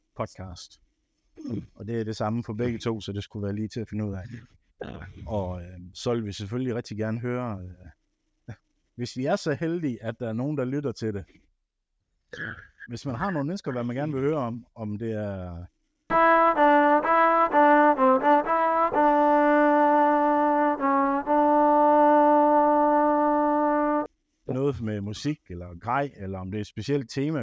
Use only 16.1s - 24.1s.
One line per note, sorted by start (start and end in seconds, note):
16.10 16.56 E4
16.56 17.03 D4
17.03 17.50 E4
17.52 17.96 D4
17.96 18.20 C4
18.21 18.44 D4
18.45 18.92 E4
18.94 20.78 D4
20.78 21.25 C#4
21.25 24.06 D4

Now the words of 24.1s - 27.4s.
noget med musik eller grej, eller om det er et specielt tema,